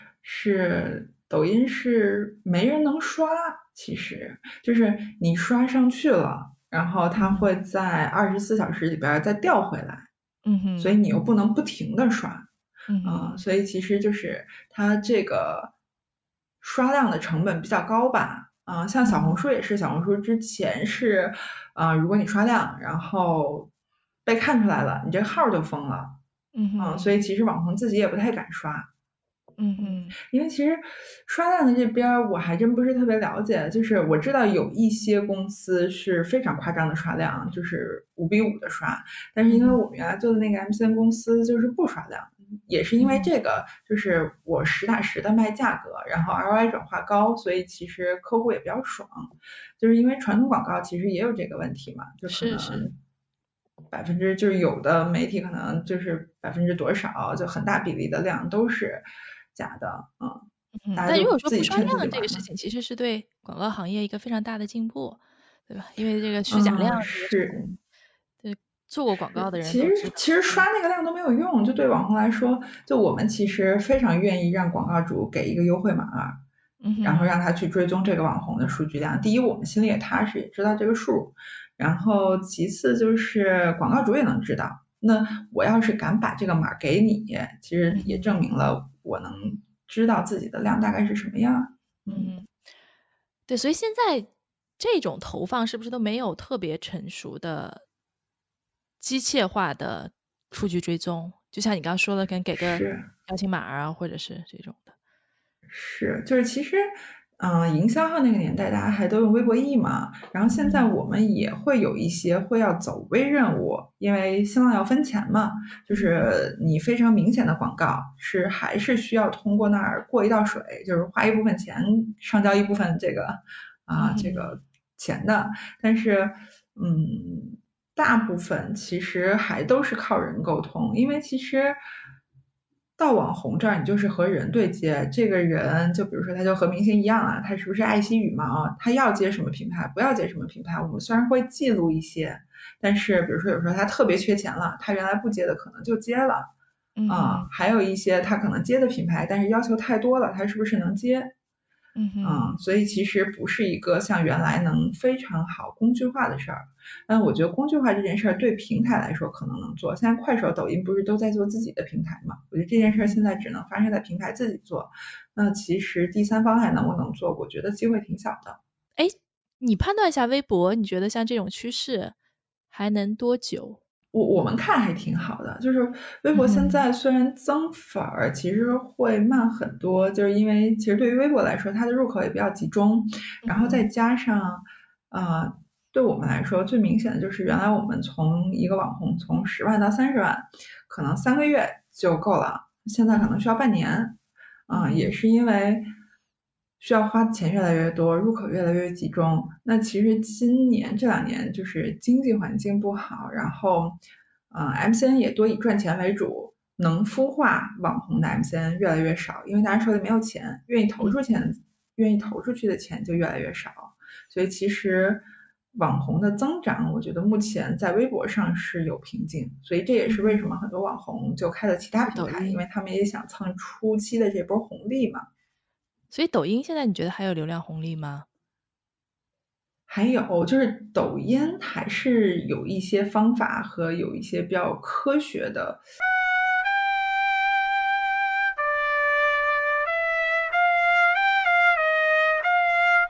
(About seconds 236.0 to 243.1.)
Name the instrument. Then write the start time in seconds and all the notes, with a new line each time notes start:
trumpet
236.00 F#5
236.64 G5
238.57 D5
239.86 E5
240.52 F5
241.15 G5
241.45 F5
241.76 D#5
242.43 F5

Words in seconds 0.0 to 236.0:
是抖音是没人能刷，其实就是你刷上去了，然后它会在二十四小时里边儿再调回来，嗯哼，所以你又不能不停的刷，嗯所以其实就是它这个刷量的成本比较高吧。啊、像小红书也是，小红书之前是，啊、如果你刷量，然后被看出来了，你这号儿就封了，嗯啊、哼，所以其实网红自己也不太敢刷。嗯嗯，因为其实刷量的这边儿我还真不是特别了解，就是我知道有一些公司是非常夸张的刷量，就是五比五的刷，但是因为我们原来做的那个 MCN 公司就是不刷量，也是因为这个，就是我实打实的卖价格，然后 ROI 转化高，所以其实客户也比较爽，就是因为传统广告其实也有这个问题嘛，就可是。百分之就是有的媒体可能就是百分之多少，就很大比例的量都是假的，嗯。但如果说不刷量这个事情，其实是对广告行业一个非常大的进步，对吧？因为这个虚假嗯量这个是，对做过广告的人其。实其实刷那个量都没有用，就对网红来说，就我们其实非常愿意让广告主给一个优惠码，嗯，然后让他去追踪这个网红的数据量。第一，我们心里也踏实，也知道这个数；然后其次就是广告主也能知道。那我要是敢把这个码给你，其实也证明了我能知道自己的量大概是什么样。嗯，嗯，对，所以现在这种投放是不是都没有特别成熟的机械化的数据追踪？就像你刚刚说的，可能给个邀请码啊，或者是这种的。是，就是其实，嗯、营销号那个年代，大家还都用微博易嘛。然后现在我们也会有一些会要走微任务，因为新浪要分钱嘛，就是你非常明显的广告是还是需要通过那儿过一道水，就是花一部分钱上交一部分这个啊、这个钱的。但是，嗯，大部分其实还都是靠人沟通，因为其实到网红这儿，你就是和人对接。这个人，就比如说，他就和明星一样啊，他是不是爱惜羽毛？他要接什么品牌，不要接什么品牌？我们虽然会记录一些，但是比如说有时候他特别缺钱了，他原来不接的可能就接了嗯啊、还有一些他可能接的品牌，但是要求太多了，他是不是能接？嗯哼，嗯，所以其实不是一个像原来能非常好工具化的事儿。但我觉得工具化这件事儿对平台来说可能能做。现在快手、抖音不是都在做自己的平台嘛？我觉得这件事儿现在只能发生在平台自己做。那其实第三方还能不能做？我觉得机会挺小的。哎，你判断一下微博，你觉得像这种趋势还能多久？我我们看还挺好的，就是微博现在虽然增粉儿，其实会慢很多，就是因为其实对于微博来说，它的入口也比较集中，然后再加上，呃，对我们来说最明显的就是原来我们从一个网红从十万到三十万，可能三个月就够了，现在可能需要半年，啊，也是因为。需要花的钱越来越多，入口越来越集中。那其实今年这两年就是经济环境不好，然后，呃，MCN 也多以赚钱为主，能孵化网红的 MCN 越来越少，因为大家手里没有钱，愿意投出钱，愿意投出去的钱就越来越少。所以其实网红的增长，我觉得目前在微博上是有瓶颈。所以这也是为什么很多网红就开了其他平台，因为他们也想蹭初期的这波红利嘛。所以抖音现在你觉得还有流量红利吗？还有就是抖音还是有一些方法和有一些比较科学的，